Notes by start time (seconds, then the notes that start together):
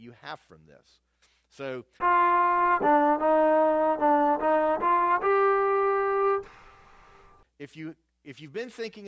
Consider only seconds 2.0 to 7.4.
2.00 F4
2.82 D4
3.19 D#4
3.99 D4
4.40 D#4
4.80 F4
5.21 G4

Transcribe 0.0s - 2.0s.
you have from this? So